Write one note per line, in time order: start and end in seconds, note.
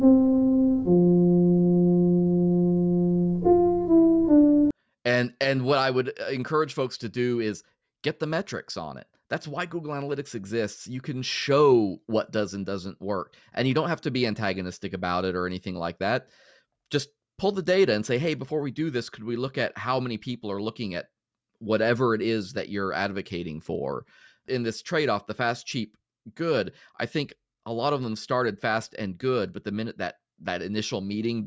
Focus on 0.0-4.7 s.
0.00 0.85 C4
0.85 3.42 F3
3.44 3.87 F4
3.87 4.27 E4
4.27 4.70 D4